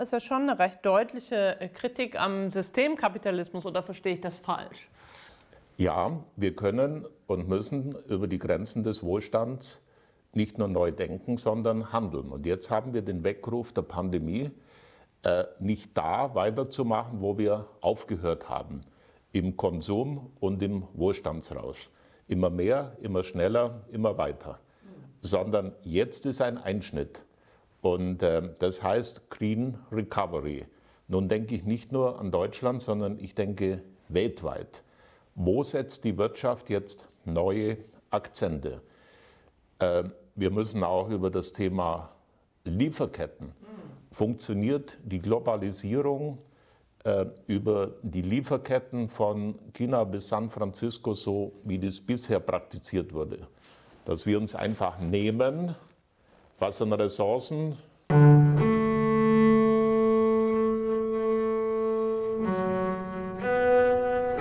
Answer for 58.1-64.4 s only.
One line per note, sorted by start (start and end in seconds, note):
58.10 58.58 D3
58.60 62.45 A3
62.45 63.41 F#3
63.41 64.38 B3